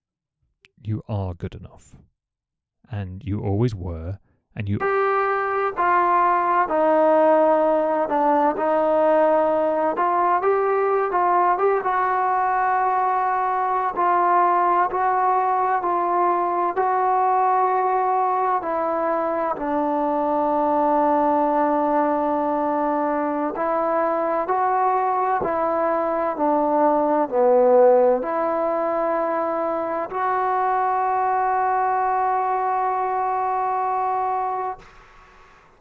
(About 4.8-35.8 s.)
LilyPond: \new Staff \with { instrumentName = "trombone" } { \time 4/4 \tempo 4 = 64 g'4 f'4 dis'4. d'8 | dis'4. f'8 g'8. f'8 g'16 fis'8~ | fis'4.~ fis'16 f'4 fis'4 f'16~ | f'8. fis'2 e'4 d'16~ |
d'1 | e'4 fis'4 e'4 d'4 | b4 e'2 fis'4~ | fis'1 | }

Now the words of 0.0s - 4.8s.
You are good enough. And you always were and you